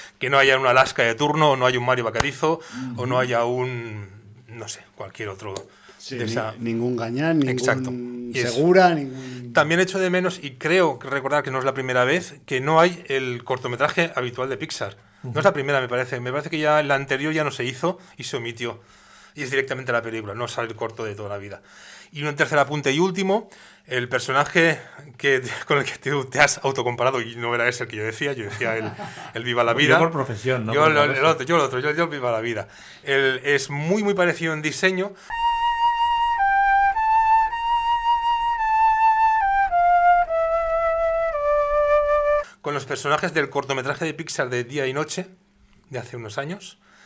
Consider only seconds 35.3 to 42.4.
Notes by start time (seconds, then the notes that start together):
35.30 A#5
36.38 G5
36.94 A5
37.49 A#5
38.58 A5
39.41 G5
39.70 F5
40.26 E5
41.32 D5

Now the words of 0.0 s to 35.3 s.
que no haya un Alaska de turno, o no haya un Mario Bacarizo, o no haya un. no sé, cualquier otro ningún gañán, ningún segura, ningún... También echo de menos, y creo recordar que no es la primera vez, que no hay el cortometraje habitual de Pixar. No es la primera, me parece. Me parece que ya la anterior ya no se hizo y se omitió. Y es directamente la película, no sale el corto de toda la vida. Y un tercer apunte y último, el personaje que, con el que te, has autocomparado, y no era ese el que yo decía, yo decía el, el Viva la Vida. Yo por profesión, ¿no? Yo, el, otro, yo el otro, yo, Viva la Vida. El, es muy, muy parecido en diseño